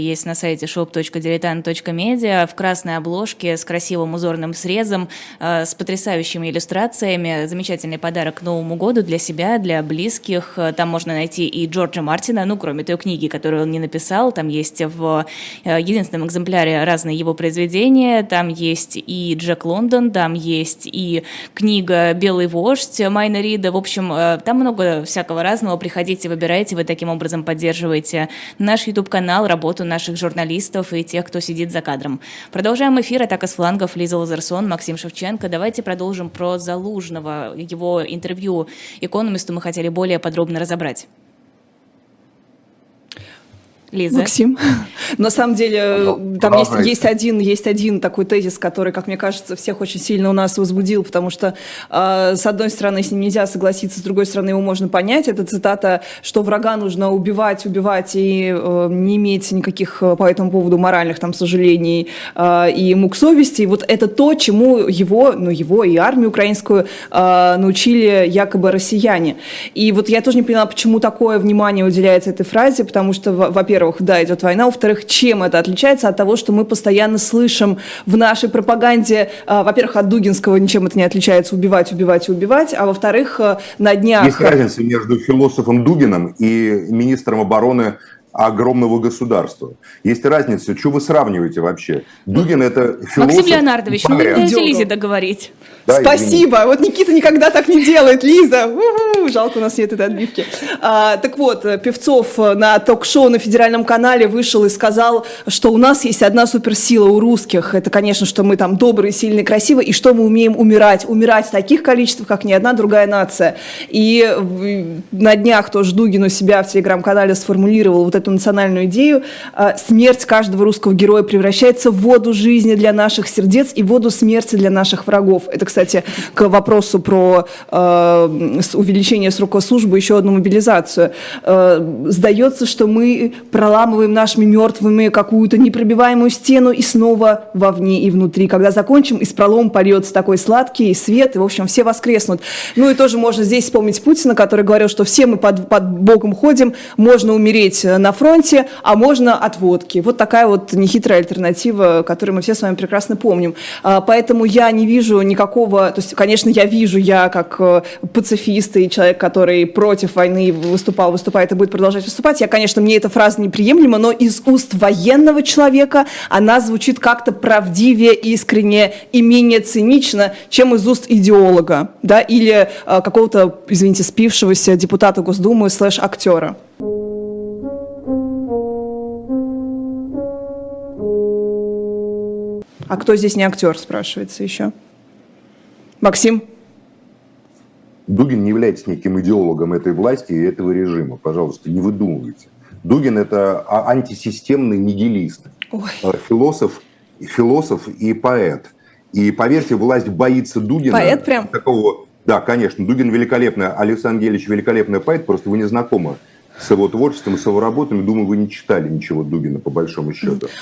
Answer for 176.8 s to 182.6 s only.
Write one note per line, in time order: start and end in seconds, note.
176.80 177.62 G#3
177.62 178.03 C#4
178.06 178.47 C4
178.47 179.28 A#3
179.28 180.11 C4
180.13 180.97 C#4
180.97 182.62 G#3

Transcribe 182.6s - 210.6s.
А кто здесь не актер, спрашивается еще? Максим? Дугин не является неким идеологом этой власти и этого режима. Пожалуйста, не выдумывайте. Дугин– это а, антисистемный нигилист, Ой. Э, философ, философ и поэт. И поверьте, власть боится Дугина. Поэт прям? Такого, да, конечно. Дугин великолепный, Александр Ангелевич великолепный поэт, просто вы не знакомы с его творчеством, с его работами. Думаю, вы не читали ничего Дугина, по большому счету.